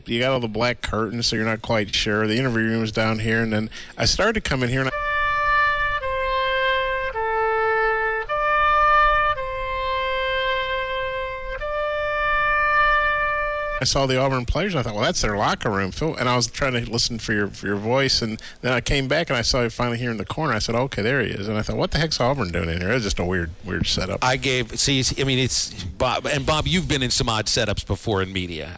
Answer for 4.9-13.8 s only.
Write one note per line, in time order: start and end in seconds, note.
4.90 6.01 D5
6.01 7.12 C5
7.14 8.25 A4
8.28 9.35 D5
9.35 11.58 C5
11.60 13.81 D5